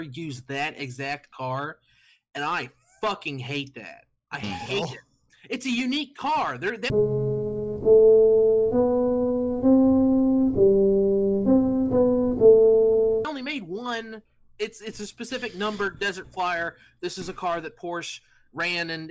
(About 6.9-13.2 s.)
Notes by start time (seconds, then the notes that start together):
6.90 G#3
7.83 A3
8.71 B3
9.62 C4
10.55 G3
11.45 C4
11.91 B3
12.39 A3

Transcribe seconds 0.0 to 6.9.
use that exact car, and I fucking hate that. I hate Oh. it. It's a unique car. They they